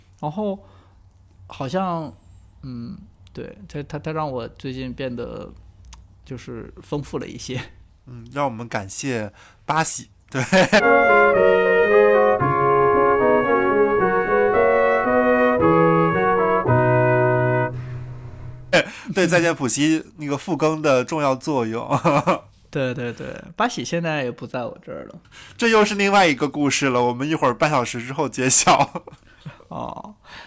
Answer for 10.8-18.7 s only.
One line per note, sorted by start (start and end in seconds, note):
10.80 11.06 A#3
10.80 11.07 C#4
10.80 11.61 C#5
10.80 11.33 F5
11.06 11.33 G#3
11.06 11.34 F4
11.33 11.82 F#3
11.33 11.88 A#4
11.33 12.39 D#5
11.62 11.75 C5
11.76 11.87 A#4
11.82 12.36 G#3
11.82 12.40 C5
11.90 12.13 G#4
12.13 12.39 F#4
12.39 12.93 C#3
12.39 13.18 F4
12.39 13.47 G#4
12.39 14.52 C#5
12.93 13.20 C#4
13.19 13.46 B3
13.19 13.44 D#4
13.44 13.69 A#3
13.44 13.97 C#4
13.44 13.75 F#4
13.69 13.96 G#3
13.69 14.00 G#4
13.99 14.25 F#3
13.99 15.59 F#4
13.99 14.27 A#4
14.26 14.52 G#3
14.26 14.51 B4
14.51 15.04 A#3
14.51 15.04 C#5
14.51 15.05 E5
15.04 15.57 B3
15.04 16.11 B4
15.04 15.59 D#5
15.59 16.12 E3
15.59 16.13 G#4
15.59 16.66 C#5
16.11 16.65 F#3
16.11 16.38 F#4
16.11 16.64 A#4
16.38 16.64 E4
16.65 17.72 B2
16.65 17.73 D#4
16.65 17.71 F#4
16.65 17.72 B4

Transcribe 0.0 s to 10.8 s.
然后好像嗯，对他他他让我最近变得。就是丰富了一些，嗯，让我们感谢巴喜，对